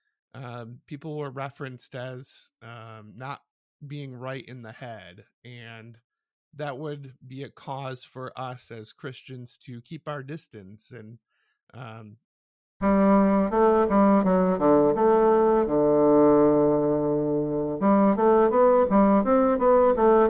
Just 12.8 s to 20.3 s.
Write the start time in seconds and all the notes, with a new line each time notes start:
12.81 G3
13.50 A3
13.89 G3
14.24 F#3
14.58 D3
14.95 A3
15.66 D3
17.80 G3
18.16 A3
18.49 B3
18.90 G3
19.24 C4
19.58 B3
19.96 A3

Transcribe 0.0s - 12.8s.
um, people were referenced as um, not being right in the head. And that would be a cause for us as Christians to keep our distance and, um,